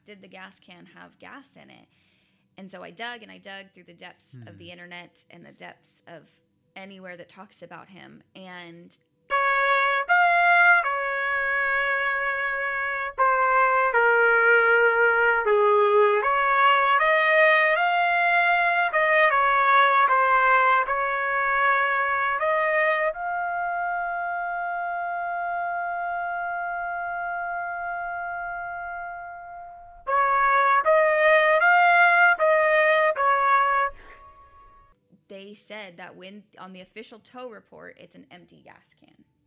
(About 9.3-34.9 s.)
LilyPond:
\new Staff \with { instrumentName = "trumpet" } { \time 4/4 \tempo 4 = 78 cis''4 f''4 cis''2~ | cis''4 c''4 ais'2 | gis'4 cis''4 dis''4 f''4~ | f''8 dis''8 cis''4 c''4 cis''4~ |
cis''4 dis''4 f''2~ | f''1~ | f''2. cis''4 | dis''4 f''4 dis''4 cis''4 | }